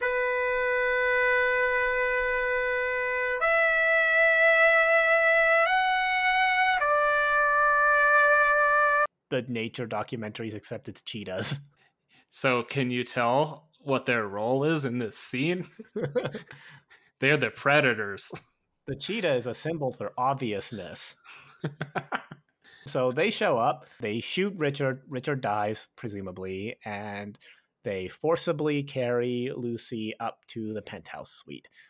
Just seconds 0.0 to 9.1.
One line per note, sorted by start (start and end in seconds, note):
0.01 3.40 B4
3.40 5.66 E5
5.66 6.79 F#5
6.80 9.06 D5